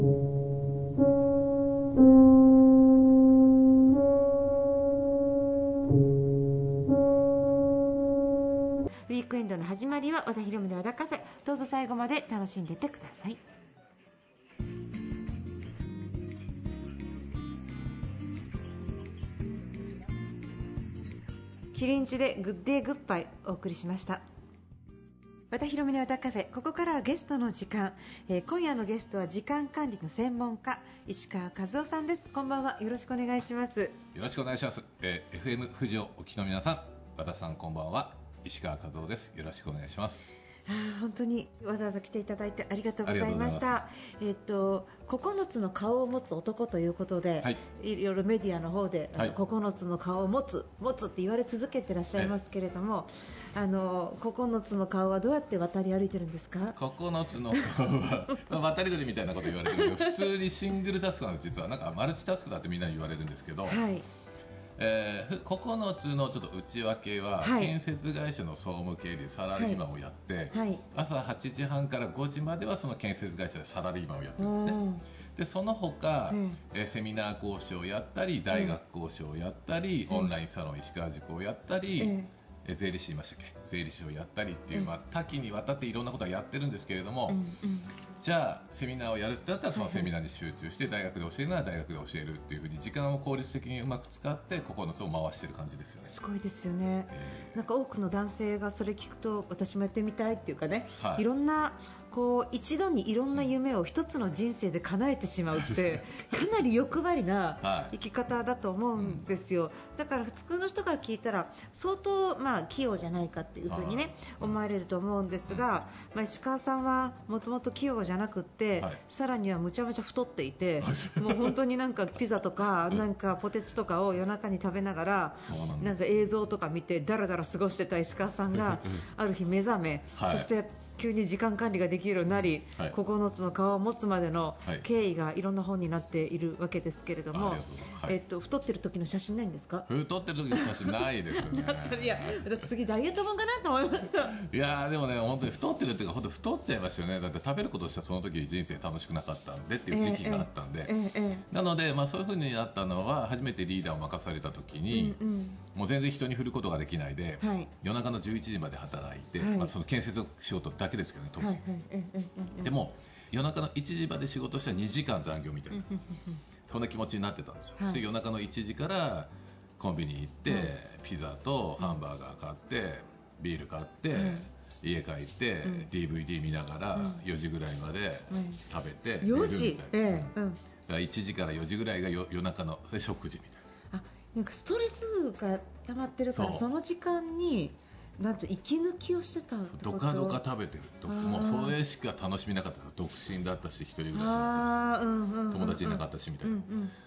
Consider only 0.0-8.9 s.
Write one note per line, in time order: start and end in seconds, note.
0.00 0.97 C#3
0.97 1.95 C#4
1.97 3.92 C4
3.92 5.89 C#4
5.90 6.88 C#3
6.88 8.84 C#4